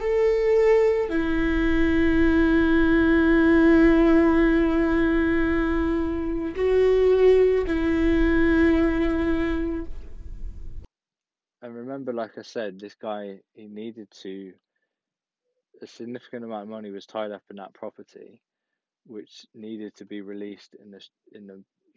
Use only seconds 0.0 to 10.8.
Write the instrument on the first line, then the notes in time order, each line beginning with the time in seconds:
viola
0.00 A4
1.09 E4
6.56 F#4
7.67 E4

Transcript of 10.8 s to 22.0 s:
and remember, like I said, this guy he needed to a significant amount of money was tied up in that property, which needed to be released in the in the